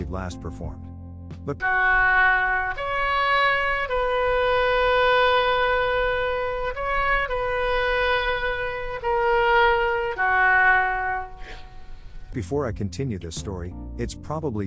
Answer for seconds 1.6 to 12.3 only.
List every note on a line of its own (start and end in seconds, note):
1.60 2.74 F#4
2.77 3.89 C#5
3.89 6.74 B4
6.75 7.28 C#5
7.28 9.00 B4
9.02 10.16 A#4
10.16 11.30 F#4